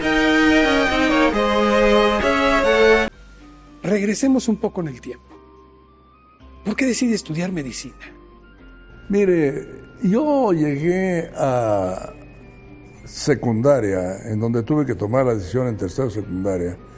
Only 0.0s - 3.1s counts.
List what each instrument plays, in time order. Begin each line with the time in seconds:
0.00 cello D#4, viola A#4, violin D#5 G5
0.65 cello C#4
0.90 cello C4, viola D#4
1.09 cello A#3, violin C#5
1.31 cello G#3, viola G#4, violin C5 D#5
2.21 cello C#4, violin C#5 E5
2.63 cello A3, viola A4, violin F#5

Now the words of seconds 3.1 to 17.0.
Regresemos un poco en el tiempo. ¿Por qué decide estudiar medicina? Mire, yo llegué a secundaria, en donde tuve que tomar la decisión en tercera secundaria,